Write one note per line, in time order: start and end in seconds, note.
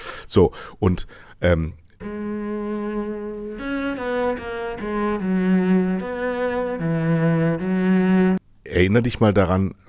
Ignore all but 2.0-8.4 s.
2.02 3.58 G#3
3.58 3.97 C#4
3.97 4.37 B3
4.37 4.77 A#3
4.80 5.20 G#3
5.20 6.00 F#3
6.00 6.79 B3
6.79 7.59 E3
7.59 8.37 F#3